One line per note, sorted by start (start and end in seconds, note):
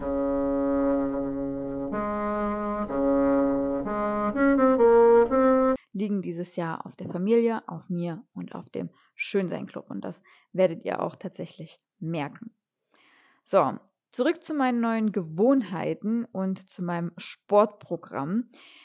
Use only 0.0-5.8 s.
0.00 1.91 C#3
1.91 2.87 G#3
2.88 3.84 C#3
3.84 4.32 G#3
4.33 4.56 C#4
4.56 4.77 C4
4.77 5.25 A#3
5.29 5.76 C4